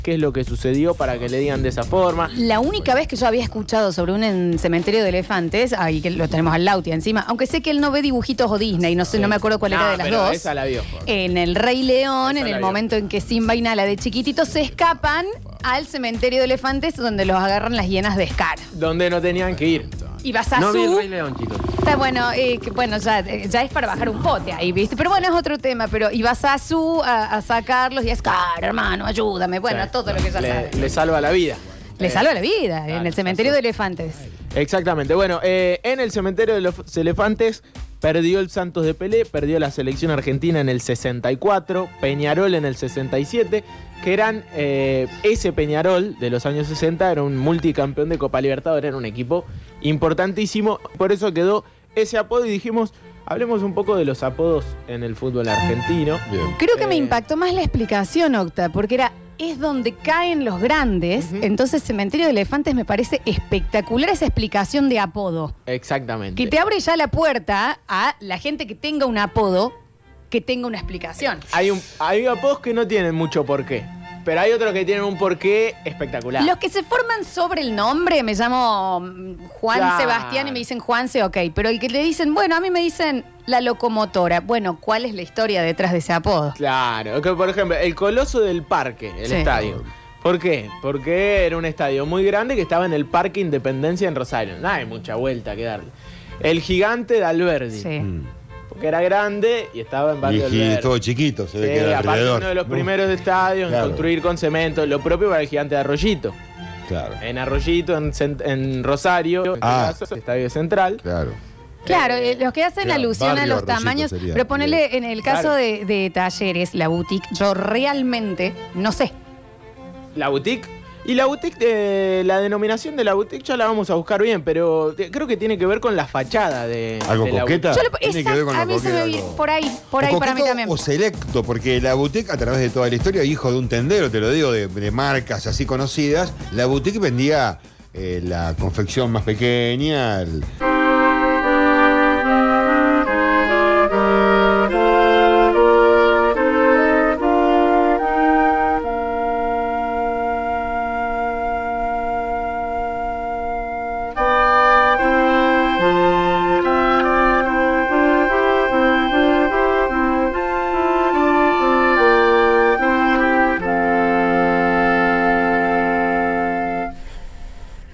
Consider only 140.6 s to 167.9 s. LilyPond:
<<
  \new Staff \with { instrumentName = "flute" } { \time 4/4 \tempo 4 = 73 c''4 d''4 dis''4 c''8 d''8 | dis''4 f''4 d''4 c''8 dis''8 | f''4 g''4 f''2~ | f''1~ |
f''8 g''2 a''4 g''8~ | g''1 | a''2 g''2 | f''1 | }
  \new Staff \with { instrumentName = "oboe" } { \time 4/4 g'2. gis'4 | ais'4 c''4 ais'4 a'4 | ais'1~ | ais'1~ |
ais'8 d''4 c''2 e''8 | d''8 c''2.~ c''8~ | c''4 d''2 c''8 g'8 | a'1 | }
  \new Staff \with { instrumentName = "clarinet" } { \time 4/4 dis'4 d'4 c'8 d'8 dis'8 f'8 | g'4 f'2 dis'4 | f'4 dis'4 d'2~ | d'1~ |
d'4. e'4 f'4.~ | f'8 e'8 f'8 g'8 e'8 f'8 g'8 e'8 | f'2. e'4 | c'1 | }
  \new Staff \with { instrumentName = "bassoon" } { \time 4/4 c'4 b4 c'4 gis4 | g4 a4 ais4 c'4 | d'4 dis'4 ais2~ | ais1~ |
ais8 b4 c'4 f4 c'8~ | c'4 d'8 e'8 c'8 d'8 e'8 c'8 | f'8 e'8 d'8 c'8 ais4 c'4 | f1 | }
>>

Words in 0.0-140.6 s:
¿Qué es lo que sucedió para que le digan de esa forma? La única vez que yo había escuchado sobre un en- cementerio de elefantes, ahí que lo tenemos al Lauti encima, aunque sé que él no ve dibujitos o Disney, no sé, no me acuerdo cuál era No, de las pero dos. esa la vio. En el Rey León, Esa en la el vio. momento en que Simba y Nala de chiquititos se escapan al cementerio de elefantes donde los agarran las hienas de Scar. Donde no tenían que ir. Y vas a No vi el. Rey León, chicos. Está bueno, eh, que, bueno, ya, eh, ya es para bajar un pote ahí, ¿viste? Pero bueno, es otro tema. Pero y vas a su a, a sacarlos y es Scar, hermano, ayúdame. Bueno, Sí. todo lo que ya le, sabes. le salva la vida. Le Eh, salva la vida en el cementerio de elefantes. Exactamente. Bueno, eh, en el cementerio de los elefantes perdió el Santos de Pelé, perdió la selección argentina en el 64, Peñarol en el 67, que eran eh, ese Peñarol de los años 60, era un multicampeón de Copa Libertadores, era un equipo importantísimo, por eso quedó ese apodo y dijimos, hablemos un poco de los apodos en el fútbol argentino. Bien. Creo que me Eh, impactó más la explicación, Octa, porque era es donde caen los grandes. Entonces, Cementerio de Elefantes me parece espectacular esa explicación de apodo. Exactamente. Que te abre ya la puerta a la gente que tenga un apodo, que tenga una explicación. Hay, un, hay apodos que no tienen mucho porqué, pero hay otros que tienen un porqué espectacular. Los que se forman sobre el nombre, me llamo mm, Juan Claro. Sebastián y me dicen Juanse, ok. Pero el que le dicen, bueno, a mí me dicen la locomotora. Bueno, ¿cuál es la historia detrás de ese apodo? Claro, que por ejemplo, el Coloso del Parque, el Sí. estadio. ¿Por qué? Porque era un estadio muy grande que estaba en el Parque Independencia en Rosario. No hay mucha vuelta que darle. El Gigante de Alberdi. Sí. Mm. Porque era grande y estaba en Y, Barrio y Alberdi. todo chiquito, se ve Sí, que era aparte alrededor. uno de los primeros estadios Claro. en construir con cemento. Lo propio para el Gigante de Arroyito. Claro, En Arroyito, en, Rosario, en Ah. este caso, el Estadio Central. claro. Claro, eh, los que hacen Claro, alusión a los tamaños. sería. Pero ponele en el caso Claro. de, de talleres, la boutique, yo realmente no sé. La boutique. Y la boutique, de, la denominación de la boutique ya la vamos a buscar bien, pero te- creo que tiene que ver con la fachada de, ¿Algo de la coqueta? boutique. Yo lo- Tiene que ver con exacto, a mí se me coqueto, vi algo. por ahí, por O ahí para mí coqueto también. O selecto, porque la boutique, a través de toda la historia, hijo de un tendero, te lo digo, de, de marcas así conocidas, la boutique vendía eh, la confección más pequeña, el-